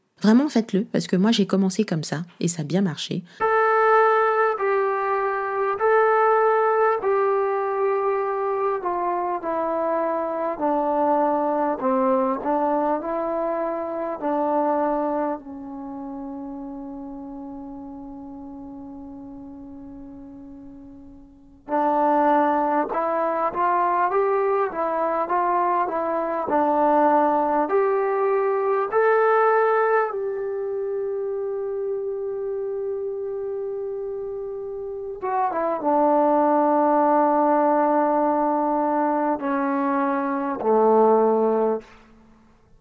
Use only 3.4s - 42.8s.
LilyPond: \new Staff \with { instrumentName = "trombone" } { \time 4/4 \tempo 4 = 50 a'4 g'4 a'4 g'4~ | g'8 f'8 e'4 d'4 c'8 d'8 | e'4 d'4 cis'2~ | cis'2.~ cis'16 d'8.~ |
d'16 e'8 f'8 g'8 e'8 f'8 e'8 d'8.~ | d'16 g'4 a'4 g'4.~ g'16~ | g'2~ g'8 fis'16 e'16 d'4~ | d'2 cis'4 a4 | }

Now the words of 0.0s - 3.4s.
Vraiment faites-le, parce que moi j'ai commencé comme ça et ça a bien marché.